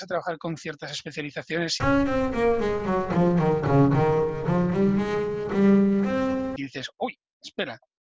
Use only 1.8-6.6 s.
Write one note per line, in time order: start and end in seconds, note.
1.80 2.06 C#4
2.06 2.33 C4
2.33 2.60 A#3
2.60 2.85 G#3
2.85 3.11 F#3
3.13 3.38 F3
3.38 3.65 D#3
3.66 3.93 C#3
3.93 4.46 D#3
4.47 4.73 F3
4.73 4.97 G3
4.97 5.50 G#3
5.52 6.05 G3
6.05 6.56 C4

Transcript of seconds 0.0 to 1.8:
a trabajar con ciertas especializaciones